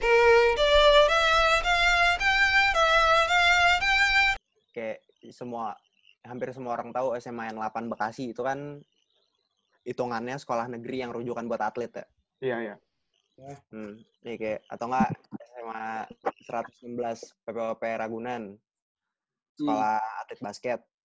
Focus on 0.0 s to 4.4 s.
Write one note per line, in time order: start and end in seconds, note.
0.01 0.56 A#4
0.56 1.08 D5
1.08 1.62 E5
1.63 2.18 F5
2.19 2.73 G5
2.73 3.27 E5
3.27 3.80 F5
3.80 4.35 G5